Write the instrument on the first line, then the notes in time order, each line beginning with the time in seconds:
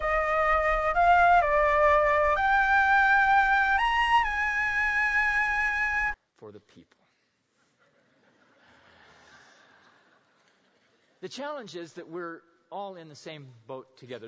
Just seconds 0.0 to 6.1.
flute
0.00 D#5
0.94 F5
1.41 D5
2.36 G5
3.78 A#5
4.23 G#5